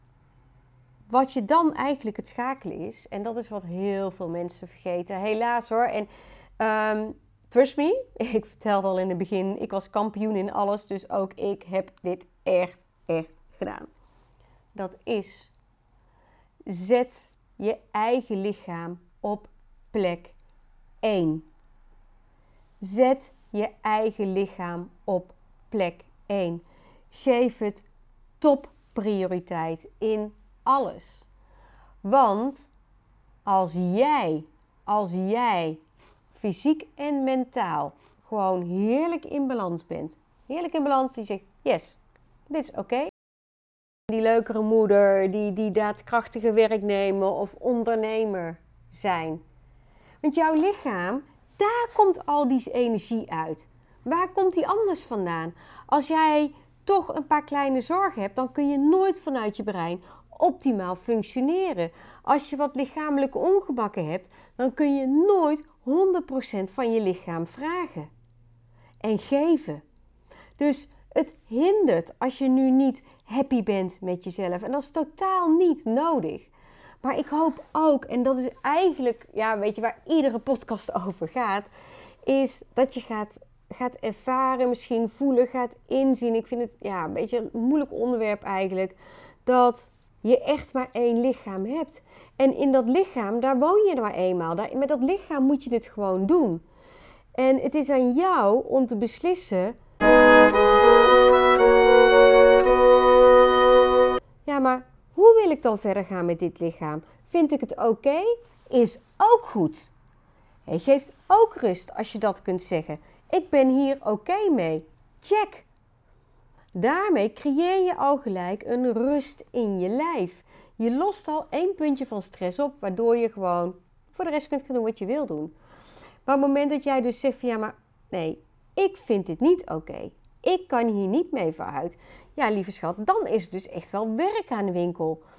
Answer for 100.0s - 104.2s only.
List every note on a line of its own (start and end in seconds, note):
100.00 100.79 G#3
100.00 100.52 B3
100.00 100.51 D#4
100.00 100.53 G#4
100.51 101.04 G#4
100.51 101.56 B4
100.51 101.32 D#5
100.81 101.07 A#3
101.04 101.58 B3
101.04 104.19 F#4
101.32 101.57 E5
101.57 102.62 A#3
101.57 101.83 C#5
101.57 102.63 F#5
101.84 102.09 B4
102.09 102.61 C#5
102.62 104.19 B3
102.62 104.19 B4
102.62 104.19 D#5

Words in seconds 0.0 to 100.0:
wat je dan eigenlijk het schakelen is, en dat is wat heel veel mensen vergeten, helaas hoor. En um, trust me, ik vertelde al in het begin, ik was kampioen in alles, dus ook ik heb dit echt, echt gedaan. Dat is, zet je eigen lichaam op plek 1. Zet je eigen lichaam op plek 1. Geef het topprioriteit in alles. Want als jij, als jij fysiek en mentaal gewoon heerlijk in balans bent, heerlijk in balans, die zegt: Yes, dit is oké. Die leukere moeder, die, die daadkrachtige werknemer of ondernemer zijn. Want jouw lichaam, daar komt al die energie uit. Waar komt die anders vandaan? Als jij toch een paar kleine zorgen hebt, dan kun je nooit vanuit je brein optimaal functioneren. Als je wat lichamelijke ongemakken hebt, dan kun je nooit 100% van je lichaam vragen en geven. Dus het hindert als je nu niet happy bent met jezelf. En dat is totaal niet nodig. Maar ik hoop ook, en dat is eigenlijk, ja, weet je, waar iedere podcast over gaat, is dat je gaat, gaat ervaren, misschien voelen, gaat inzien. Ik vind het ja, een beetje een moeilijk onderwerp eigenlijk. Dat je echt maar één lichaam hebt. En in dat lichaam, daar woon je maar eenmaal. Met dat lichaam moet je het gewoon doen. En het is aan jou om te beslissen: